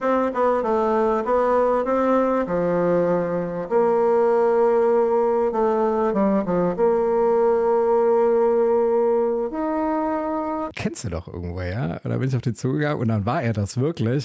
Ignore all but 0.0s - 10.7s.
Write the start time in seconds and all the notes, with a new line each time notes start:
0.00 C4
0.34 B3
0.62 A3
1.24 B3
1.84 C4
2.46 F3
3.69 A#3
5.51 A3
6.13 G3
6.45 F3
6.76 A#3
9.50 D#4